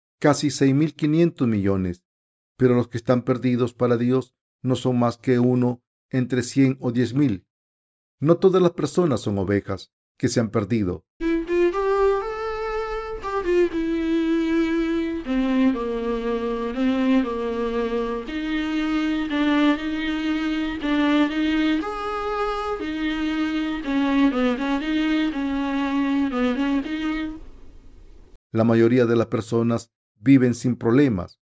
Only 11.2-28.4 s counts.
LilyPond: \new Staff \with { instrumentName = "viola" } { \time 4/4 \tempo 4 = 119 e'8 f'8 g'4 a'2 | g'8 f'8 e'2. | c'4 ais2 c'4 | ais2 dis'2 |
d'4 dis'2 d'4 | dis'4 gis'2 dis'4~ | dis'4 cis'4 b8 cis'8 dis'4 | cis'2 b8 cis'8 dis'4 | }